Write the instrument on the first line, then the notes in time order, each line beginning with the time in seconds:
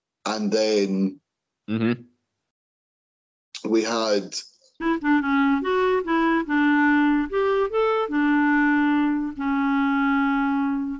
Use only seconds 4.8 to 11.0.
clarinet
4.80 E4
5.01 D4
5.21 C#4
5.61 F#4
6.04 E4
6.46 D4
7.29 G4
7.70 A4
8.09 D4
9.36 C#4